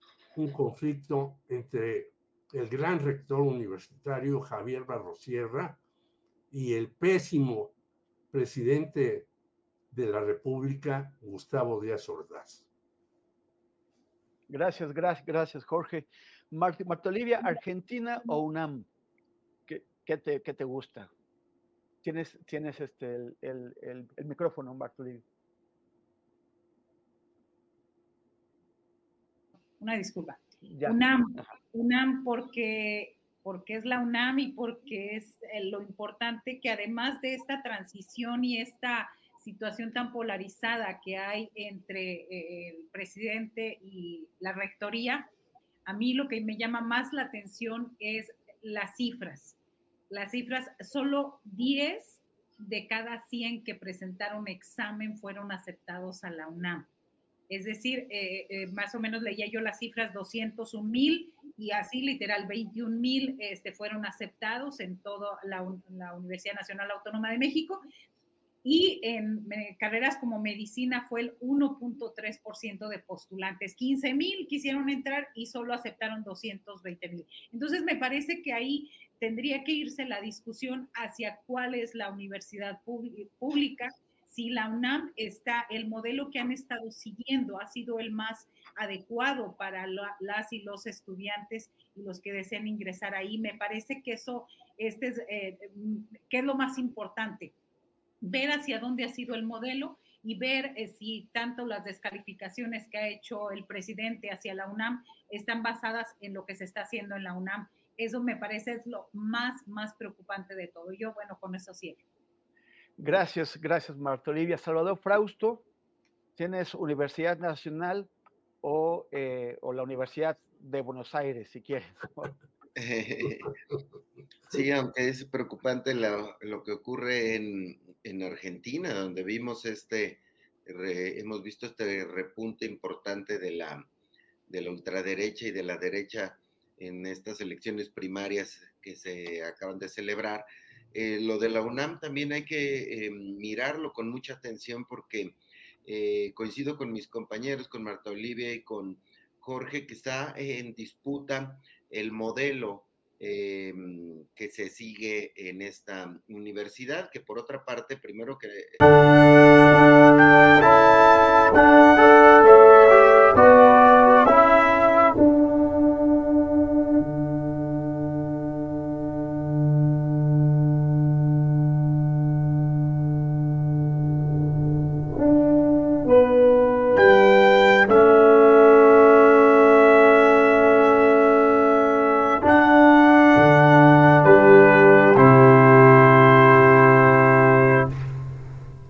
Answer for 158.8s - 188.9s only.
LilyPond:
<<
  \new Staff \with { instrumentName = "trumpet" } { \time 4/4 \tempo 4 = 66 fis''4. g''8 a''4 fis''4 | e''4 d''4 e''4 fis''4~ | fis''1~ | fis''1~ |
fis''1 | g''4 e''2.~ | e''2 fis''2 | b'4 c''2. | }
  \new Staff \with { instrumentName = "horn" } { \time 4/4 a'2.~ a'8 d''8 | cis''4 b'4 a'2~ | a'1~ | a'1~ |
a'2. b'4~ | b'4 a'2.~ | a'1 | g'1 | }
  \new Staff \with { instrumentName = "trombone" } { \time 4/4 d'2 e'4 d'8 a'8~ | a'8 g'8 fis'4 e'4 d'4~ | d'1~ | d'1~ |
d'1~ | d'4 cis'2.~ | cis'2 d'2~ | d'4 e'2. | }
  \new Staff \with { instrumentName = "tuba" } { \time 4/4 d4 d'4 cis'4 d'4 | a4 b4 cis'4 d'4~ | d'4 d2.~ | d1~ |
d2 d'4 b4 | g4 a2.~ | a2 d'4 d4 | g4 c2. | }
>>